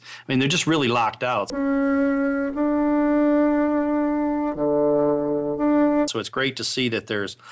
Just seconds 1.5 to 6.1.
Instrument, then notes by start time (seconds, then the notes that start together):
bassoon
1.50 C#4
2.54 D4
4.55 D3
5.57 D4